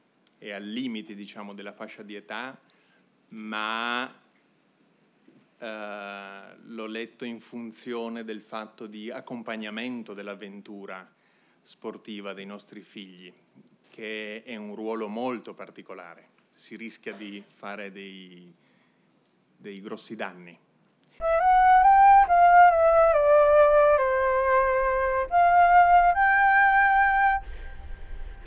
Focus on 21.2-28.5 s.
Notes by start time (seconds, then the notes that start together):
21.20 E5
21.39 F#5
21.83 G5
22.28 F5
22.70 E5
23.13 D5
23.97 C5
25.30 F5
26.14 G5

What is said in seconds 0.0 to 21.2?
è al limite diciamo, della fascia di età, ma eh, l'ho letto in funzione del fatto di accompagnamento dell'avventura sportiva dei nostri figli, che è un ruolo molto particolare, si rischia di fare dei, dei grossi danni.